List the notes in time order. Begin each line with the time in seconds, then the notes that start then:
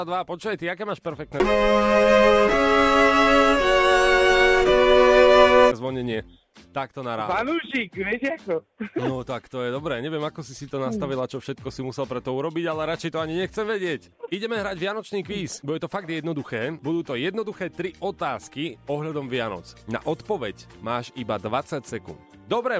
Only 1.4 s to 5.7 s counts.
1.40 G#3 G#4 C5 D#5
2.48 C#4 C#5 E5
3.59 A#3 F#4 F#5
4.65 B3 B4 D5